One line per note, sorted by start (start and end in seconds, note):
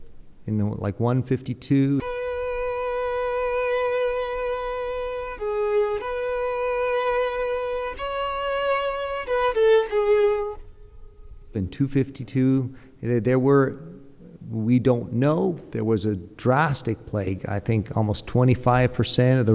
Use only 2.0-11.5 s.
2.00 5.38 B4
5.38 6.01 G#4
6.01 7.94 B4
7.97 9.26 C#5
9.26 9.54 B4
9.54 9.86 A4
9.90 10.54 G#4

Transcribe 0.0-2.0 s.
you know, like 152